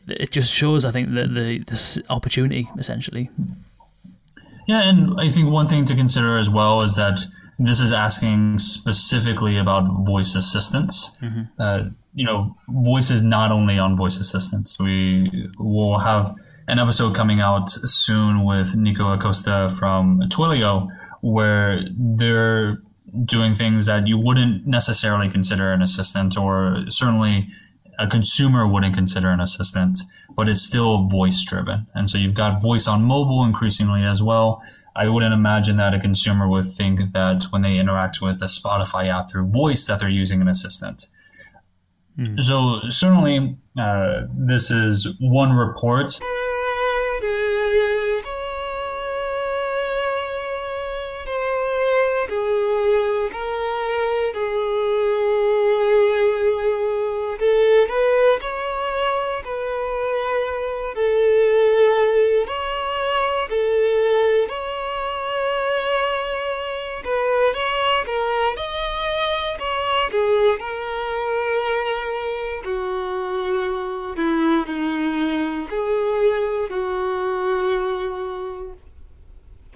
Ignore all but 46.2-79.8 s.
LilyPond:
\new Staff \with { instrumentName = "violin" } { \time 4/4 \tempo 4 = 59 b'4 gis'4 cis''2~ | cis''4 c''4 gis'4 ais'4 | gis'2. a'8 b'8 | cis''4 b'4. a'4. |
cis''4 a'4 cis''2~ | cis''8 b'8 cis''8 ais'8 dis''4 cis''8 gis'8 | ais'2 fis'4. e'8 | dis'4 gis'4 fis'2 | }